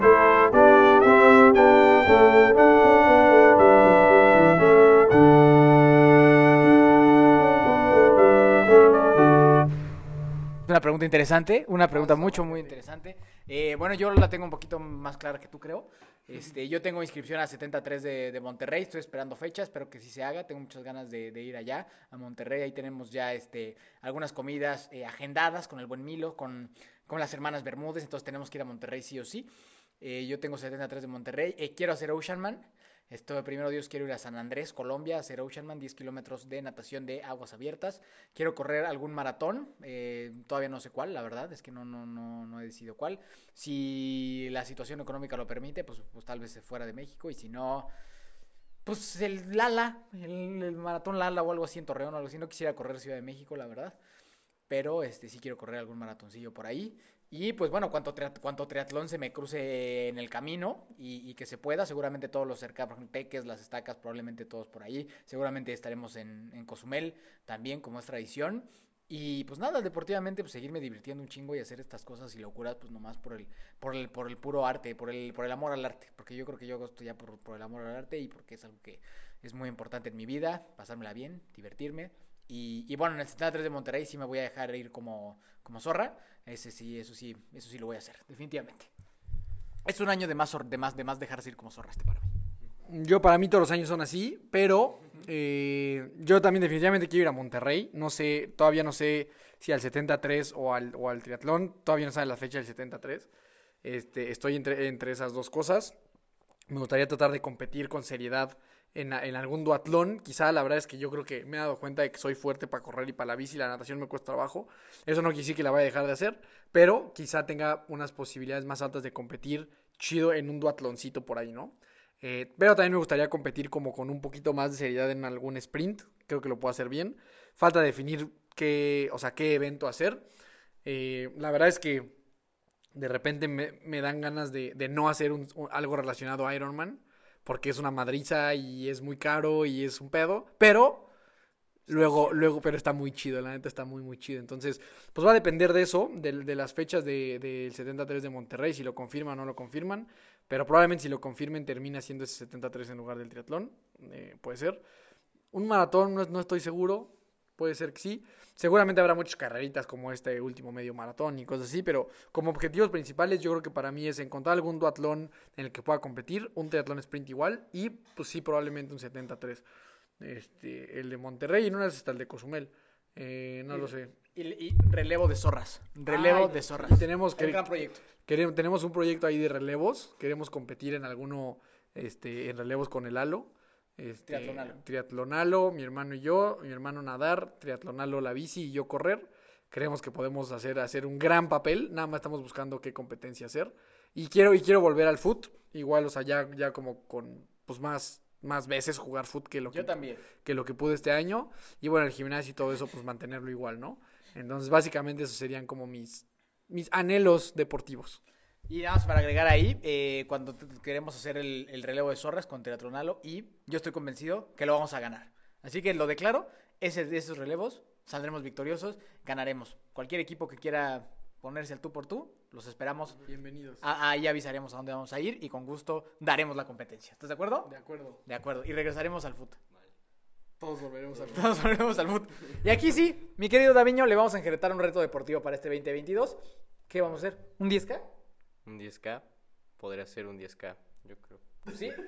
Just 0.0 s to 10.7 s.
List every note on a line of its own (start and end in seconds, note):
0.00 0.52 A3
0.00 0.52 E4
0.00 0.51 A4
0.00 0.51 C5
0.51 1.03 B3
0.51 1.05 D4
0.51 2.04 G4
0.51 1.00 D5
1.00 1.55 C4
1.00 1.54 C4
1.00 1.51 E5
1.54 2.06 B3
1.54 2.05 D4
1.54 2.56 G5
2.04 2.54 A3
2.04 2.56 C#4
2.04 3.06 A4
2.54 4.57 D4
2.54 2.81 D4
2.54 3.58 F#5
2.83 3.07 C#4
3.06 3.30 B3
3.06 4.59 B4
3.30 3.55 A3
3.58 3.83 G3
3.58 5.10 E5
3.84 4.08 F#3
4.08 4.34 G3
4.34 4.59 E3
4.57 5.10 A3
4.57 5.07 C#4
4.57 7.64 A4
5.10 6.63 D3
5.10 8.66 D4
5.10 8.15 F#5
6.63 7.39 D4
7.39 7.64 C#4
7.65 7.91 B3
7.65 8.64 B4
7.92 8.16 A3
8.16 8.67 G3
8.16 8.92 E5
8.64 9.15 A3
8.64 9.17 C#4
8.64 9.66 A4
8.92 9.68 D5
9.15 9.66 D3
9.15 9.67 F#4